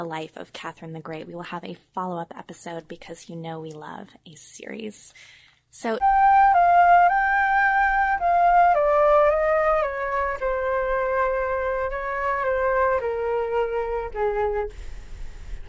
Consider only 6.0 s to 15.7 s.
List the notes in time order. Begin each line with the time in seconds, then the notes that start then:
6.00 G5
6.54 F5
7.08 G5
8.19 F5
8.74 D5
9.30 D#5
9.82 C#5
10.40 C5
11.90 C#5
12.45 C5
13.00 A#4
14.13 G#4